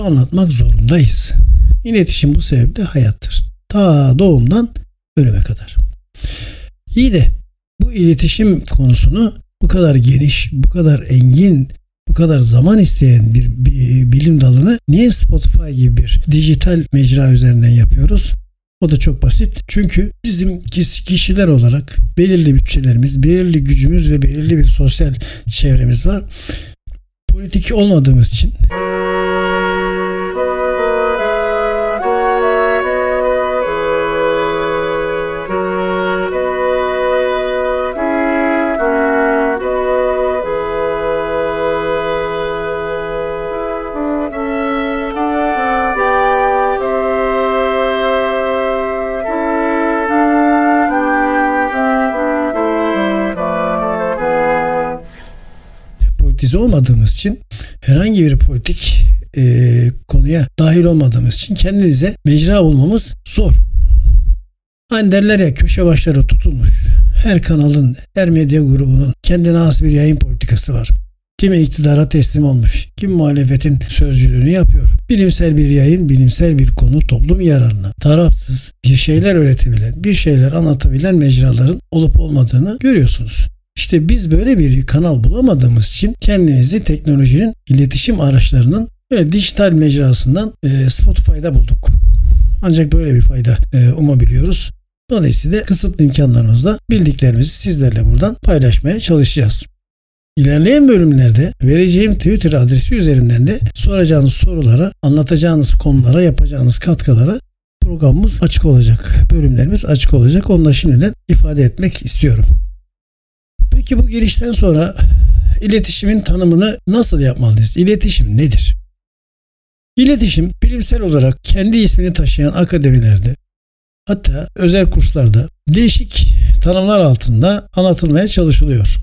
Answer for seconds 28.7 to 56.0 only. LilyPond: <<
  \new Staff \with { instrumentName = "flute" } { \time 4/4 \tempo 4 = 73 cis''2 dis''4 e''4 | fis''8 e''8 dis''4 cis''2~ | cis''4~ cis''16 dis''2 e''8.~ | e''4~ e''16 dis''4 e''4.~ e''16~ |
e''1 | fis''4 g''4 e''2~ | e''2 f''4 g''4 | e''2 d''8. c''16 b'4 | }
  \new Staff \with { instrumentName = "oboe" } { \time 4/4 ais'2 b'2 | cis''4. b'2~ b'8~ | b'16 ais'4 b'2 gis'8.~ | gis'16 fis'4 b'2~ b'8.~ |
b'2. e''4 | d''2 c''2~ | c''4 a'2 g'4~ | g'4 c''4 b'8 a'8 gis'4 | }
  \new Staff \with { instrumentName = "clarinet" } { \time 4/4 fis'2. gis'4 | fis'2 gis'2~ | gis'16 fis'2. e'8.~ | e'16 cis'4 fis'4 gis'4.~ gis'16~ |
gis'2. a'4~ | a'4 g'2.~ | g'4 e'4 d'2 | c'8 d'8 e'4 a4 b4 | }
  \new Staff \with { instrumentName = "bassoon" } { \time 4/4 fis2 b8 ais8 gis4 | ais4 b4 e2~ | e16 fis4 b2 cis'8.~ | cis'16 ais4 b4 e4.~ e16~ |
e2 e'8 d'8 cis'4 | d'8 c'8 b4 c'2~ | c'4 cis'4 d'4 b4 | c'8 b8 a8 g8 f4 e4 | }
>>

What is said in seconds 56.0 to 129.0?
politize olmadığımız için herhangi bir politik e, konuya dahil olmadığımız için kendinize mecra olmamız zor. Hani derler ya köşe başları tutulmuş. Her kanalın, her medya grubunun kendine has bir yayın politikası var. Kimi iktidara teslim olmuş, kim muhalefetin sözcülüğünü yapıyor. Bilimsel bir yayın, bilimsel bir konu toplum yararına, tarafsız bir şeyler öğretebilen, bir şeyler anlatabilen mecraların olup olmadığını görüyorsunuz. İşte biz böyle bir kanal bulamadığımız için kendimizi teknolojinin iletişim araçlarının böyle dijital mecrasından e, Spotify'da bulduk. Ancak böyle bir fayda e, umabiliyoruz. Dolayısıyla kısıtlı imkanlarımızla bildiklerimizi sizlerle buradan paylaşmaya çalışacağız. İlerleyen bölümlerde vereceğim Twitter adresi üzerinden de soracağınız sorulara, anlatacağınız konulara, yapacağınız katkılara programımız açık olacak. Bölümlerimiz açık olacak. Onu da şimdiden ifade etmek istiyorum. Peki bu girişten sonra iletişimin tanımını nasıl yapmalıyız? İletişim nedir? İletişim bilimsel olarak kendi ismini taşıyan akademilerde hatta özel kurslarda değişik tanımlar altında anlatılmaya çalışılıyor.